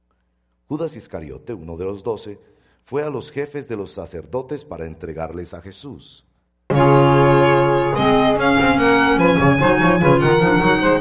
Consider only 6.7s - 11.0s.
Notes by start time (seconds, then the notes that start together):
6.70 C#3 F4 G#4 C#5
7.95 G#3 C4 D#5
8.34 C#4 F5
8.60 C4
8.77 A#3 A#4 F#5
9.16 F3 B4 G#5
9.37 C#3 C#5
9.58 F#3 D#4 C5
9.79 F3 C#5
10.00 C#3 F4 B4
10.19 D#3 A#4 F#5
10.39 F3 D#4
10.49 D4
10.58 F#3 D#4
10.80 G#3 C5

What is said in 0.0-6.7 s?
Judas Iscariote, uno de los doce, fue a los jefes de los sacerdotes para entregarles a Jesús.